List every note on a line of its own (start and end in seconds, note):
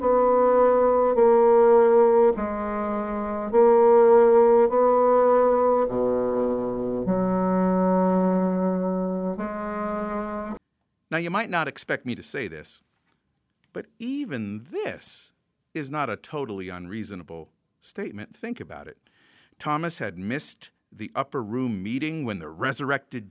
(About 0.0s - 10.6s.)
0.00 1.15 B3
1.15 2.33 A#3
2.36 3.51 G#3
3.51 4.69 A#3
4.69 5.87 B3
5.88 7.05 B2
7.05 9.37 F#3
9.37 10.55 G#3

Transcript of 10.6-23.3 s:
Now, you might not expect me to say this, but even this is not a totally unreasonable statement. Think about it. Thomas had missed the upper room meeting when the resurrected